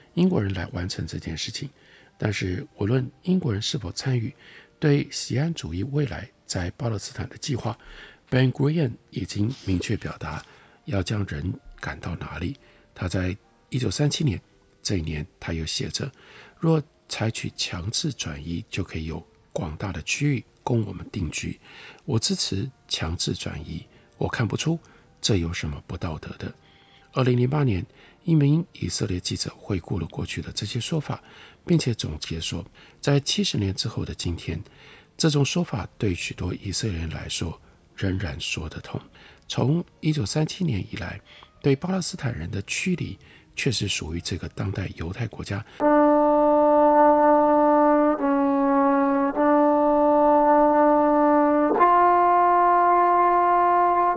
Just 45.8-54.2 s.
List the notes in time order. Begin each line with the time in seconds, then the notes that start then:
45.80 D4
48.17 C#4
49.34 D4
51.77 F4